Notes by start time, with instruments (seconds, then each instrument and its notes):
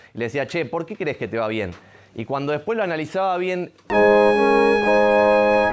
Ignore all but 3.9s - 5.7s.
3.90 tuba G#3, trombone D#4, horn C5, trumpet G#5
4.35 trombone C#4, horn A#4
4.83 trombone D#4, horn C5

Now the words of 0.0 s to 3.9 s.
y le decía, che, ¿por qué crees que te va bien? Y cuando después lo analizaba bien,